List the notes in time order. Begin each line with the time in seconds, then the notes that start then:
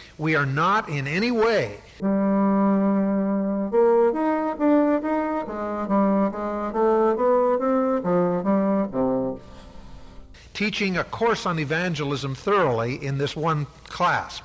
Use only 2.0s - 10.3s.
2.00 G3
3.71 A#3
4.12 D#4
4.58 D4
5.02 D#4
5.46 G#3
5.88 G3
6.31 G#3
6.72 A3
7.15 B3
7.58 C4
8.03 F3
8.43 G3
8.91 C3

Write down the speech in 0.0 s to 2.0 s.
we are not in any way